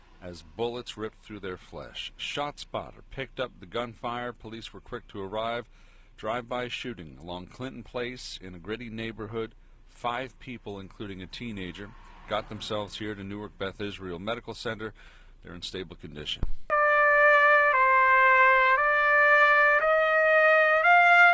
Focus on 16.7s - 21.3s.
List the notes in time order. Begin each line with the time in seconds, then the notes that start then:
16.70 D5
17.73 C5
18.76 D5
19.80 D#5
20.83 F5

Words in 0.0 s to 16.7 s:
as bullets ripped through their flesh. Shot spotter picked up the gunfire. Police were quick to arrive. Drive-by shooting along Clinton Place in a gritty neighborhood. Five people, including a teenager, got themselves here to Newark Beth Israel Medical Center. They're in stable condition.